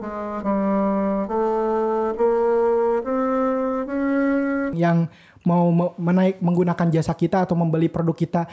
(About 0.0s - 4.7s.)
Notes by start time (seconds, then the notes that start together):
0.00 G#3
0.42 G3
1.27 A3
2.17 A#3
3.04 C4
3.86 C#4